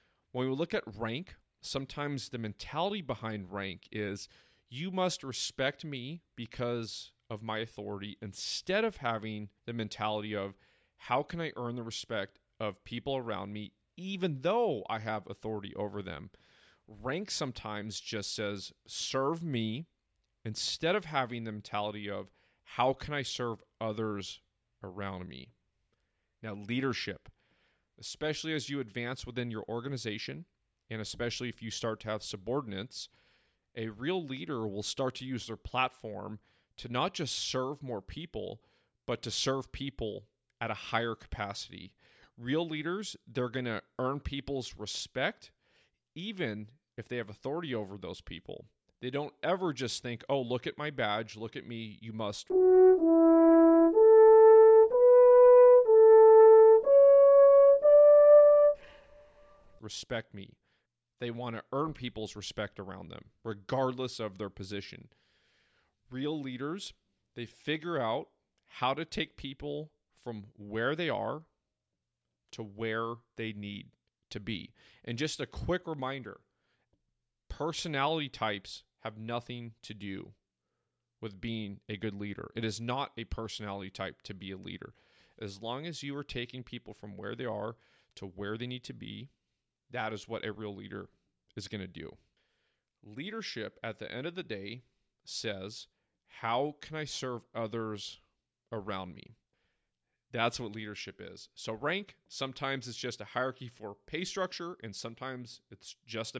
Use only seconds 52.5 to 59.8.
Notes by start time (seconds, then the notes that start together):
52.50 F#4
52.98 E4
53.93 A4
54.90 B4
55.85 A4
56.83 C#5
57.81 D5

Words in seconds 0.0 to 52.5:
When we look at rank, sometimes the mentality behind rank is you must respect me because of my authority instead of having the mentality of how can I earn the respect of people around me even though I have authority over them. Rank sometimes just says, serve me, instead of having the mentality of, how can I serve others around me? Now, leadership, especially as you advance within your organization, and especially if you start to have subordinates, a real leader will start to use their platform to not just serve more people, but to serve people at a higher capacity. Real leaders, they're going to earn people's respect even if they have authority over those people. They don't ever just think, oh, look at my badge, look at me, you must